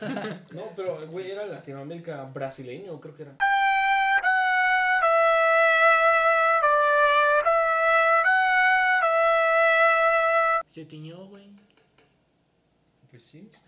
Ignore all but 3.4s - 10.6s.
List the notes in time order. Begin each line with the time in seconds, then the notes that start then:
3.40 G5
4.22 F#5
5.01 E5
6.61 D5
7.44 E5
8.24 F#5
9.01 E5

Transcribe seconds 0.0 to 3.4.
No, pero el güey era Latinoamérica brasileño, creo que era.